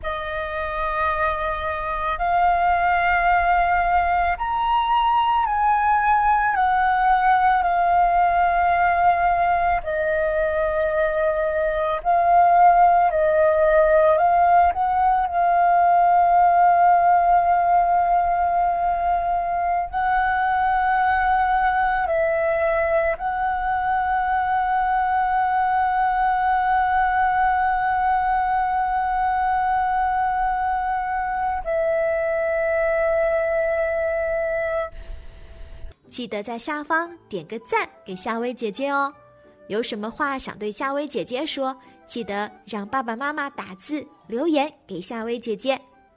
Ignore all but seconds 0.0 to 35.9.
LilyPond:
\new Staff \with { instrumentName = "flute" } { \time 4/4 \tempo 4 = 55 dis''2 f''2 | ais''4 gis''4 fis''4 f''4~ | f''4 dis''2 f''4 | dis''4 f''8 fis''8 f''2~ |
f''2~ f''16 fis''4.~ fis''16~ | fis''16 e''4 fis''2~ fis''8.~ | fis''1~ | fis''4 e''2. | }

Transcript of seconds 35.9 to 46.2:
记得在下方点个赞给夏薇姐姐哦。有什么话想对夏薇姐姐说，记得让爸爸妈妈打字留言给夏薇姐姐。